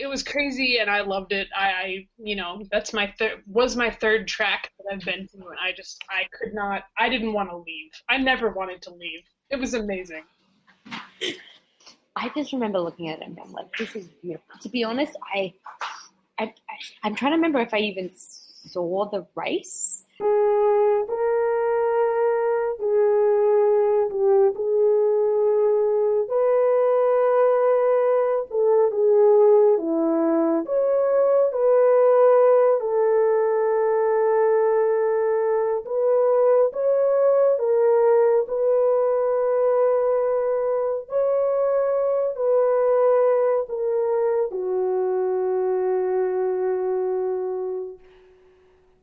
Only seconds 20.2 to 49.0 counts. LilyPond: \new Staff \with { instrumentName = "horn" } { \time 4/4 \tempo 4 = 69 gis'4 ais'2 gis'4~ | gis'8 g'8 gis'2 b'4~ | b'4. a'8 gis'4 e'4 | cis''4 b'4. a'4.~ |
a'2 b'4 cis''4 | ais'4 b'2. | cis''4. b'4. ais'4 | fis'1 | }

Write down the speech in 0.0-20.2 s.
It was crazy, and I loved it. I, I you know, that's my third was my third track that I've been to, and I just I could not. I didn't want to leave. I never wanted to leave. It was amazing. I just remember looking at it and being like, "This is beautiful." To be honest, I, I, I I'm trying to remember if I even saw the race.